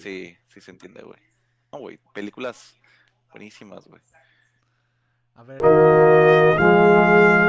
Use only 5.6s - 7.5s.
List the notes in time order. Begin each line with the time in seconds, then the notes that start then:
5.60 D#3 A#3 F#4 D#5
6.56 F3 G#3 G#4 F5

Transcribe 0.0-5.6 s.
Sí, sí, se entiende, güey. No, güey, películas buenísimas, güey. A ver.